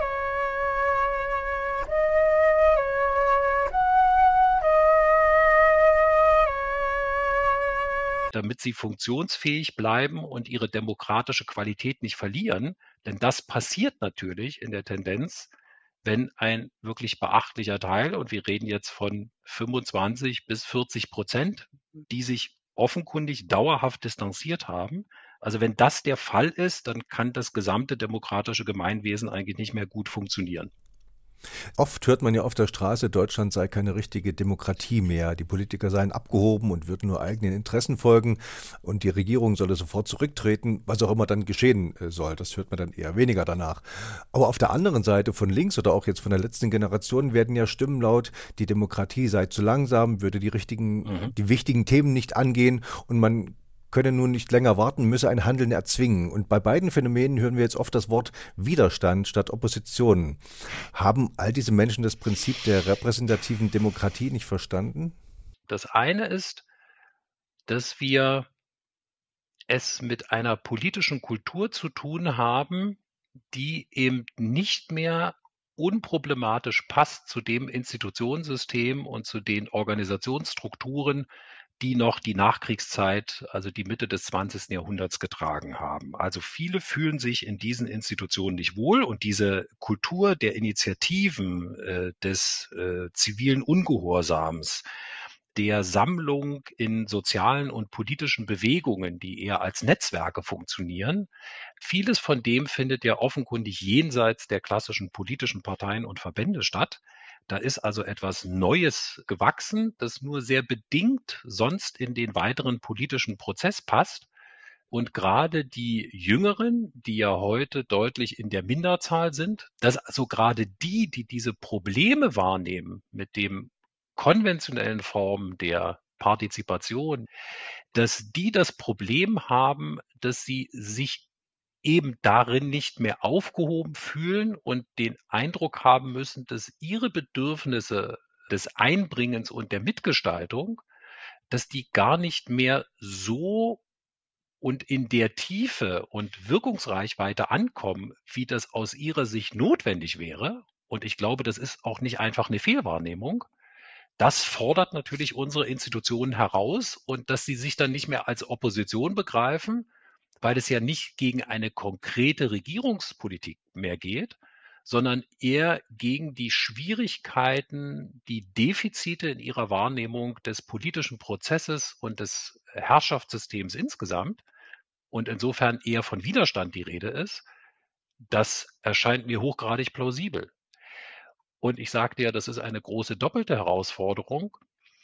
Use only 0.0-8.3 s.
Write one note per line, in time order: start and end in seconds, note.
0.00 1.85 C#5
1.87 2.76 D#5
2.76 3.68 C#5
3.70 4.61 F#5
4.61 6.45 D#5
6.45 8.30 C#5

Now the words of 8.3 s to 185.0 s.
damit sie funktionsfähig bleiben und ihre demokratische Qualität nicht verlieren. Denn das passiert natürlich in der Tendenz, wenn ein wirklich beachtlicher Teil, und wir reden jetzt von 25 bis 40 Prozent, die sich offenkundig dauerhaft distanziert haben. Also wenn das der Fall ist, dann kann das gesamte demokratische Gemeinwesen eigentlich nicht mehr gut funktionieren. Oft hört man ja auf der Straße, Deutschland sei keine richtige Demokratie mehr. Die Politiker seien abgehoben und würden nur eigenen Interessen folgen und die Regierung solle sofort zurücktreten, was auch immer dann geschehen äh, soll. Das hört man dann eher weniger danach. Aber auf der anderen Seite von links oder auch jetzt von der letzten Generation werden ja Stimmen laut, die Demokratie sei zu langsam, würde die richtigen, mhm. die wichtigen Themen nicht angehen und man könne nun nicht länger warten, müsse ein Handeln erzwingen. Und bei beiden Phänomenen hören wir jetzt oft das Wort Widerstand statt Opposition. Haben all diese Menschen das Prinzip der repräsentativen Demokratie nicht verstanden? Das eine ist, dass wir es mit einer politischen Kultur zu tun haben, die eben nicht mehr unproblematisch passt zu dem Institutionssystem und zu den Organisationsstrukturen, die noch die Nachkriegszeit, also die Mitte des 20. Jahrhunderts getragen haben. Also viele fühlen sich in diesen Institutionen nicht wohl und diese Kultur der Initiativen, äh, des äh, zivilen Ungehorsams, der Sammlung in sozialen und politischen Bewegungen, die eher als Netzwerke funktionieren. Vieles von dem findet ja offenkundig jenseits der klassischen politischen Parteien und Verbände statt. Da ist also etwas Neues gewachsen, das nur sehr bedingt sonst in den weiteren politischen Prozess passt. Und gerade die Jüngeren, die ja heute deutlich in der Minderzahl sind, dass also gerade die, die diese Probleme wahrnehmen mit dem konventionellen Formen der Partizipation, dass die das Problem haben, dass sie sich eben darin nicht mehr aufgehoben fühlen und den Eindruck haben müssen, dass ihre Bedürfnisse des Einbringens und der Mitgestaltung, dass die gar nicht mehr so und in der Tiefe und Wirkungsreichweite ankommen, wie das aus ihrer Sicht notwendig wäre. Und ich glaube, das ist auch nicht einfach eine Fehlwahrnehmung. Das fordert natürlich unsere Institutionen heraus und dass sie sich dann nicht mehr als Opposition begreifen, weil es ja nicht gegen eine konkrete Regierungspolitik mehr geht, sondern eher gegen die Schwierigkeiten, die Defizite in ihrer Wahrnehmung des politischen Prozesses und des Herrschaftssystems insgesamt und insofern eher von Widerstand die Rede ist, das erscheint mir hochgradig plausibel. Und ich sagte ja, das ist eine große doppelte Herausforderung.